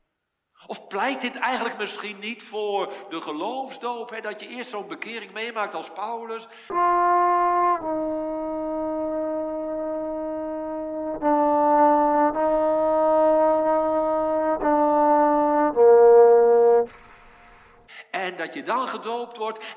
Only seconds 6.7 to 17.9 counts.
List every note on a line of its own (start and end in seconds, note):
6.70 7.81 F4
7.81 11.20 D#4
11.20 12.33 D4
12.33 14.59 D#4
14.61 15.73 D4
15.73 16.86 A#3